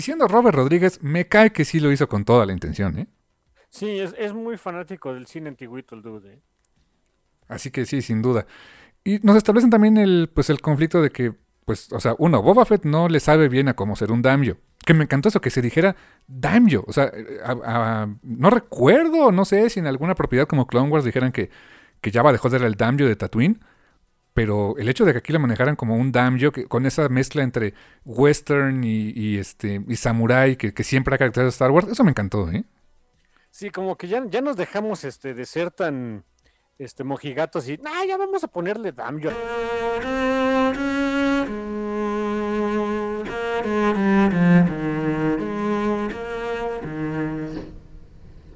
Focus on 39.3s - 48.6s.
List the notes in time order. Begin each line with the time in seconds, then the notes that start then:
39.30 A#3
40.03 C4
40.75 C#4
41.46 G#3
43.28 A#3
43.63 G#3
43.95 G3
44.31 F3
44.68 D#3
45.38 G#3
46.11 A#3
46.84 D#3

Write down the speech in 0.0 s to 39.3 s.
siendo Robert Rodríguez, me cae que sí lo hizo con toda la intención, ¿eh? Sí, es, muy fanático del cine antiguito el dude. ¿eh? Así que sí, sin duda. Y nos establecen también el, pues, el conflicto de que, pues, o sea, uno, Boba Fett no le sabe bien a cómo ser un Damio. Que me encantó eso, que se dijera Damio. O sea, no recuerdo, no sé si en alguna propiedad como Clone Wars dijeran que, que Java dejó de ser el Damio de Tatooine pero el hecho de que aquí la manejaran como un damjo, con esa mezcla entre western y, este y samurai que, siempre ha caracterizado a Star Wars, eso me encantó, ¿eh? Sí, como que ya, ya nos dejamos este, de ser tan este, mojigatos y, nah, ya vamos a ponerle Damio